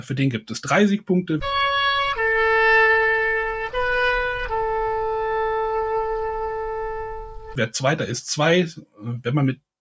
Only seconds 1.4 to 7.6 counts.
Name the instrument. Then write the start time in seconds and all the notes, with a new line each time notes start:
oboe
1.41 C#5
2.16 A4
3.73 B4
4.49 A4